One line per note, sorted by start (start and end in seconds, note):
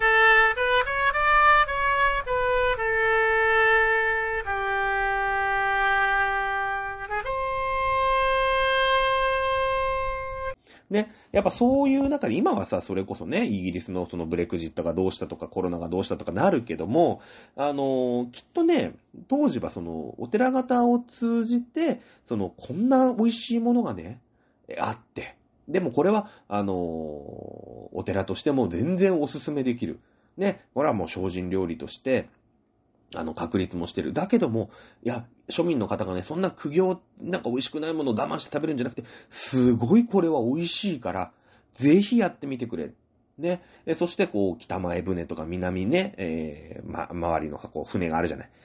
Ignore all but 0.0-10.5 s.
0.00 0.55 A4
0.56 0.84 B4
0.85 1.13 C#5
1.13 1.67 D5
1.67 2.22 C#5
2.26 2.77 B4
2.77 4.43 A4
4.45 7.08 G4
7.08 7.22 G#4
7.24 10.54 C5